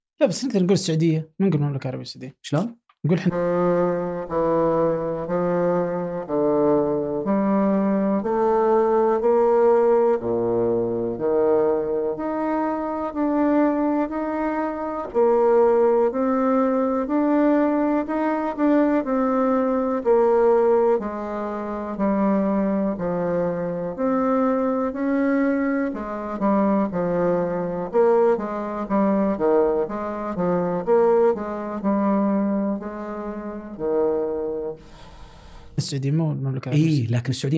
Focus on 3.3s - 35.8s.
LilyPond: \new Staff \with { instrumentName = "bassoon" } { \time 4/4 \tempo 4 = 61 f4 e4 f4 d4 | g4 a4 ais4 ais,4 | dis4 dis'4 d'4 dis'4 | ais4 c'4 d'4 dis'8 d'8 |
c'4 ais4 gis4 g4 | f4 c'4 cis'4 gis8 g8 | f4 ais8 gis8 g8 dis8 gis8 f8 | ais8 gis8 g4 gis4 dis4 | }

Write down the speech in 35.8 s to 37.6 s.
السعودية مو المملكة العربية اي لكن السعودية